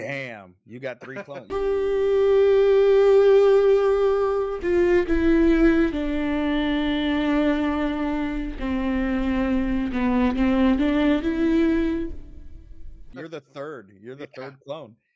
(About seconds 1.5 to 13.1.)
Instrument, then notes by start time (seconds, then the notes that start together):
viola
1.50 G4
4.62 F4
5.07 E4
5.92 D4
8.59 C4
9.92 B3
10.36 C4
10.78 D4
11.22 E4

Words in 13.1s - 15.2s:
You're the third. You're the Yeah. third clone.